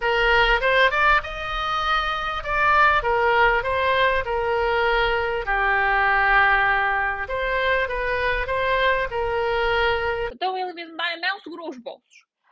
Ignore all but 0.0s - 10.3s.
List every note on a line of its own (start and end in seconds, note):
0.01 0.60 A#4
0.60 0.91 C5
0.91 1.21 D5
1.23 2.43 D#5
2.43 3.02 D5
3.02 3.63 A#4
3.63 4.23 C5
4.25 5.45 A#4
5.45 7.27 G4
7.28 7.88 C5
7.88 8.47 B4
8.47 9.07 C5
9.10 10.30 A#4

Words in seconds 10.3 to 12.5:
Então ele, em vez de dar a mão, segurou os bolsos.